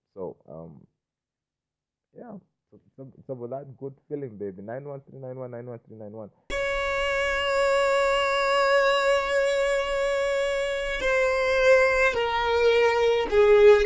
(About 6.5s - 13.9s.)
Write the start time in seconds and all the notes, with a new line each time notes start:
6.50 C#5
11.00 C5
12.13 A#4
13.30 G#4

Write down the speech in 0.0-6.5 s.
So um yeah, so it's, it's about that good feeling, baby. Nine one three nine one nine one three nine one.